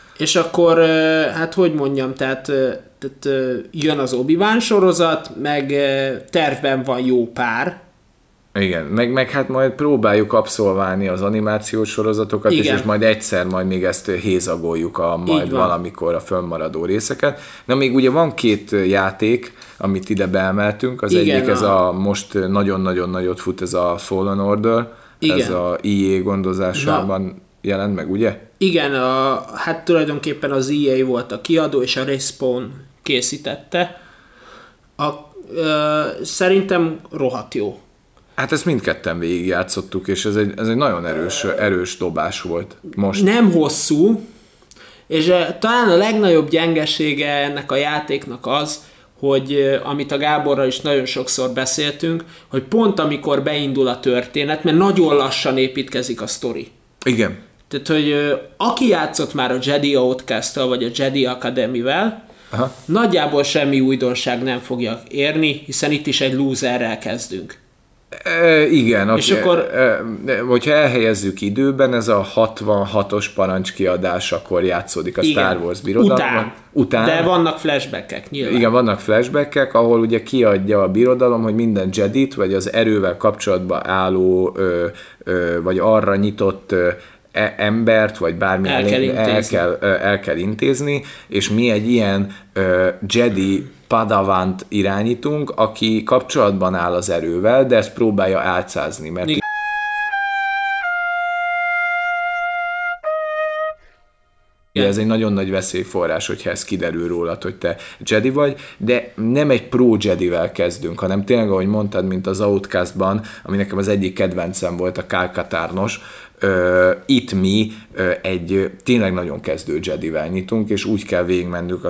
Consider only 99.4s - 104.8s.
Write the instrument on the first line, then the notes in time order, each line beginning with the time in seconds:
trumpet
99.40 G#5
100.10 G5
100.82 F5
103.03 D#5